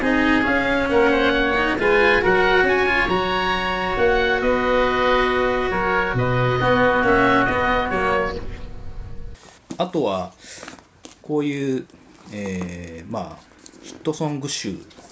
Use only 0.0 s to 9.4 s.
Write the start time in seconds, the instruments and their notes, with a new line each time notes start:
0.00 tuba C4, cello D#4, oboe G#4 D#5
0.42 cello C#4, tuba C#4, oboe F5
0.89 tuba A#3, oboe A#4 F#5
1.10 oboe C5
1.33 oboe C#5
1.56 cello D#4
1.78 tuba G#3, cello F4, oboe B4 G#5
2.21 tuba F#3, cello F#4, oboe A#4 F#5
2.62 tuba C#4, oboe C#5 G#5
2.86 cello F4
3.07 tuba F#3, cello F#4, oboe A#5
3.97 tuba A#3, oboe F#5
4.41 tuba B3, oboe B4 D#5
5.70 tuba F#3, oboe A#4 C#5
6.13 tuba B2, oboe B4 D#5
6.59 tuba B3, cello B3, oboe F#4
7.03 tuba A#3, cello C#4, oboe E5
7.45 tuba B3, cello B3, oboe D#5
7.89 tuba F#3, cello A#3, oboe C#5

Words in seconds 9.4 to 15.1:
あとはこういう、えー、まあヒットソング集